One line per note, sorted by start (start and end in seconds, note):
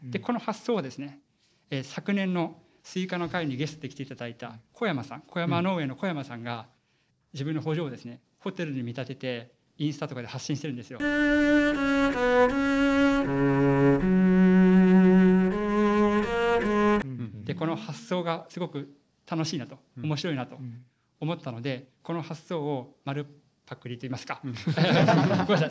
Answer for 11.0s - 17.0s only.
11.00 11.75 D4
11.75 12.12 C#4
12.13 12.50 B3
12.50 13.25 C#4
13.25 14.00 C#3
14.01 15.51 F#3
15.51 16.23 G#3
16.23 16.61 A#3
16.62 17.00 G#3